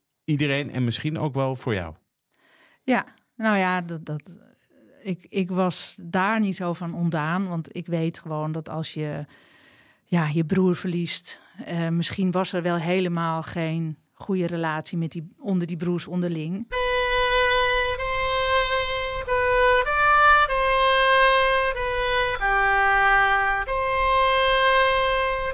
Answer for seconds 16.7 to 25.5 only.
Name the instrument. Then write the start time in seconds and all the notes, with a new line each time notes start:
oboe
16.71 B4
17.98 C5
19.27 B4
19.85 D5
20.48 C5
21.74 B4
22.40 G4
23.66 C5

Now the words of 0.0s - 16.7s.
iedereen en misschien ook wel voor jou. Ja, nou ja, dat, dat, ik, ik was daar niet zo van ontdaan. Want ik weet gewoon dat als je ja, je broer verliest... eh, misschien was er wel helemaal geen goede relatie met die, onder die broers onderling.